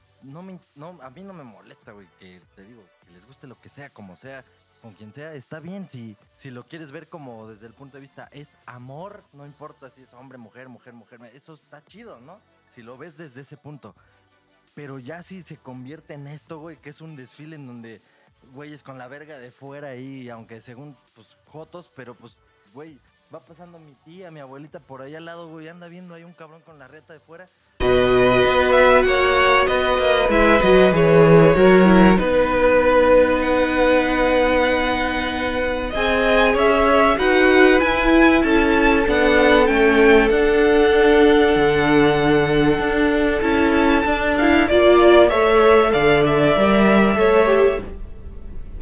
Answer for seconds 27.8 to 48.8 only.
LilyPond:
<<
  \new Staff \with { instrumentName = "violin" } { \time 4/4 \tempo 4 = 96 dis''4. e''8 fis''4 dis''4 | e''8 dis''8 cis''2 b'4~ | b'4 fis''2.~ | fis''4 gis''4 e''4 fis''4 |
gis''4 a''4 fis''4 g''4 | fis''1~ | fis''4 a''4. f''8 d''4 | e''4 f''8 e''2~ e''8 | }
  \new Staff \with { instrumentName = "violin" } { \time 4/4 b'2 cis''4 b'4~ | b'2 ais'4 b'4~ | b'1~ | b'4 dis''4 cis''4 b'4~ |
b'4 a'2.~ | a'1~ | a'2. d''4 | cis''4 d''2 cis''4 | }
  \new Staff \with { instrumentName = "viola" } { \time 4/4 fis'1 | e'8 fis'8 gis'4 fis'8 e'8 dis'4~ | dis'1~ | dis'4 gis'2 fis'4 |
e'2 d'4 cis'4 | d'1~ | d'4 e'4 d'8 e'8 f'4 | a'2 ais'4 a'8 g'8 | }
  \new Staff \with { instrumentName = "cello" } { \time 4/4 b,4 b4 ais4 b8 ais8 | gis8 fis8 e4 fis4 b4~ | b1~ | b4 c'4 cis'4 dis'4 |
e'4 cis'4 b4 a4 | d'2 d2 | d'4 cis'4 d'4 ais4 | a4 d4 g4 a4 | }
>>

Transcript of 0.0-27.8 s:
no me, no, a mí no me molesta, güey, que te digo, que les guste lo que sea, como sea, con quien sea, está bien. Si, si lo quieres ver como desde el punto de vista es amor, no importa si es hombre, mujer, mujer, mujer, eso está chido, ¿no? Si lo ves desde ese punto. Pero ya si se convierte en esto, güey, que es un desfile en donde güeyes con la verga de fuera ahí, aunque según, pues, jotos, pero pues, güey, va pasando mi tía, mi abuelita por ahí al lado, güey, anda viendo ahí un cabrón con la reta de fuera.